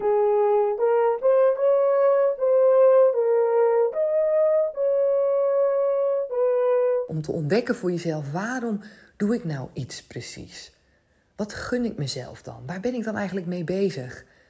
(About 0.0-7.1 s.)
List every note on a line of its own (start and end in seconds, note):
0.00 0.78 G#4
0.78 1.17 A#4
1.21 1.56 C5
1.56 2.35 C#5
2.38 3.13 C5
3.13 3.92 A#4
3.93 4.72 D#5
4.74 6.29 C#5
6.29 7.08 B4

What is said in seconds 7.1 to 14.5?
Om te ontdekken voor jezelf waarom doe ik nou iets precies. Wat gun ik mezelf dan? Waar ben ik dan eigenlijk mee bezig?